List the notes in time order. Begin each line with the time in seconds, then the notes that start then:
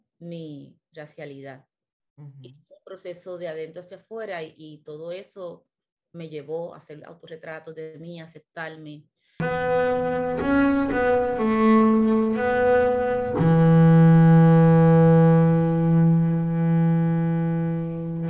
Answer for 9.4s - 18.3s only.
9.40 B3
10.40 C#4
10.92 B3
11.39 A3
12.36 B3
13.38 E3